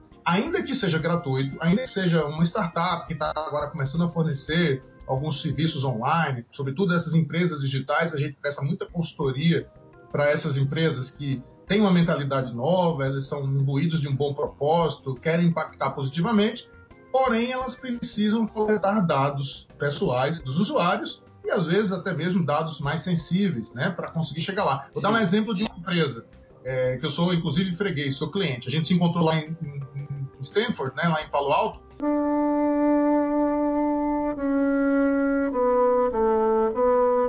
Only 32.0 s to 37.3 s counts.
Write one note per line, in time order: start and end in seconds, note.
32.00 34.35 D4
34.35 35.51 C#4
35.51 36.10 B3
36.11 36.70 A3
36.74 37.29 B3